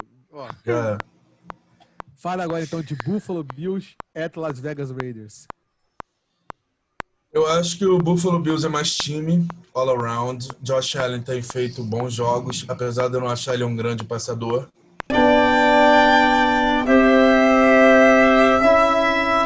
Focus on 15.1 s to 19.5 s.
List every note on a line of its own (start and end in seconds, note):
15.10 16.87 B3
15.10 16.86 D4
15.10 16.84 D5
15.10 16.85 G5
16.85 18.61 C4
16.85 18.60 G4
16.85 18.60 C5
16.85 19.46 E5
18.60 19.46 C#4
18.60 19.46 E4
18.60 19.46 E5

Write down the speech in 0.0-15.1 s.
Ó, Já. fala agora então de Buffalo Bills at Las Vegas Raiders. Eu acho que o Buffalo Bills é mais time, all around. Josh Allen tem feito bons jogos, apesar de eu não achar ele um grande passador.